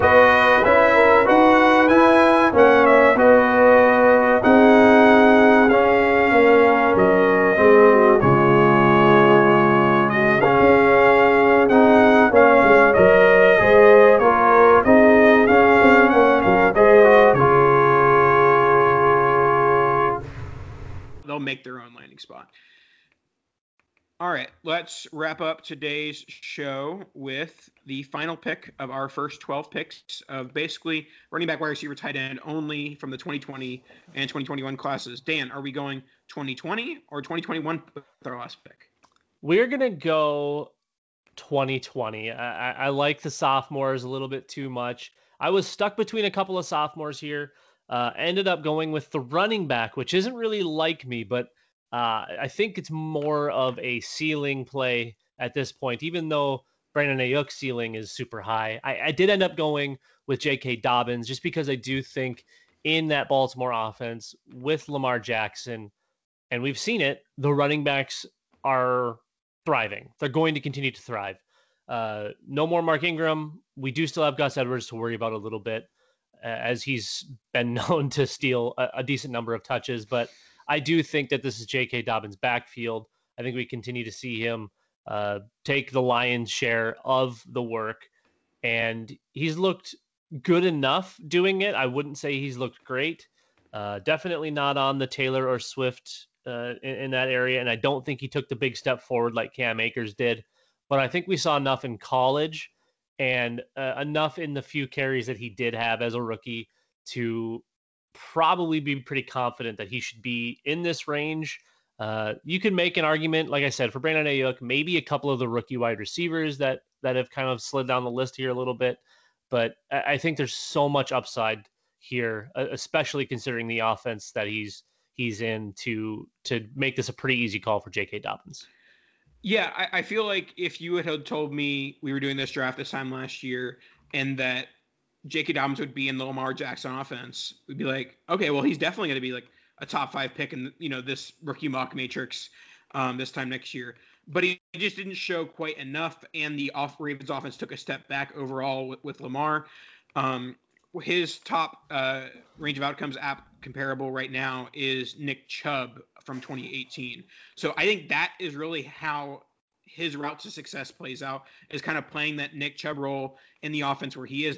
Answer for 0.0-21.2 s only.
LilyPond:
<<
  \new Staff \with { instrumentName = "trumpet" } { \time 4/4 \tempo 4 = 95 dis''4 e''4 fis''4 gis''4 | fis''8 e''8 dis''2 fis''4~ | fis''4 f''2 dis''4~ | dis''4 cis''2. |
dis''8 f''2 fis''4 f''8~ | f''8 dis''2 cis''4 dis''8~ | dis''8 f''4 fis''8 f''8 dis''4 cis''8~ | cis''1 | }
  \new Staff \with { instrumentName = "horn" } { \time 4/4 b'4. ais'8 b'2 | cis''4 b'2 gis'4~ | gis'2 ais'2 | gis'8 fis'8 f'2. |
fis'8 gis'2. cis''8~ | cis''4. c''4 ais'4 gis'8~ | gis'4. cis''8 ais'8 c''4 gis'8~ | gis'1 | }
  \new Staff \with { instrumentName = "trombone" } { \time 4/4 fis'4 e'4 fis'4 e'4 | cis'4 fis'2 dis'4~ | dis'4 cis'2. | c'4 gis2.~ |
gis8 cis'2 dis'4 cis'8~ | cis'8 ais'4 gis'4 f'4 dis'8~ | dis'8 cis'2 gis'8 fis'8 f'8~ | f'1 | }
  \new Staff \with { instrumentName = "tuba" } { \time 4/4 b4 cis'4 dis'4 e'4 | ais4 b2 c'4~ | c'4 cis'4 ais4 fis4 | gis4 cis2.~ |
cis8. cis'4.~ cis'16 c'4 ais8 | gis8 fis4 gis4 ais4 c'8~ | c'8 cis'8 c'8 ais8 fis8 gis4 cis8~ | cis1 | }
>>